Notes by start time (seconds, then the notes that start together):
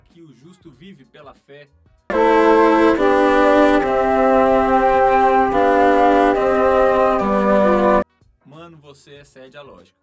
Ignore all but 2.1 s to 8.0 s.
2.10 A3 E4 A4 C5
2.95 B3 D4 G4 D5
3.81 C4 E5
4.67 G5
5.51 B3 D4 F5
6.34 C4 D#5
7.18 G3 B3 D5
7.60 F4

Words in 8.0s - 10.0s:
mano, você excede a lógica.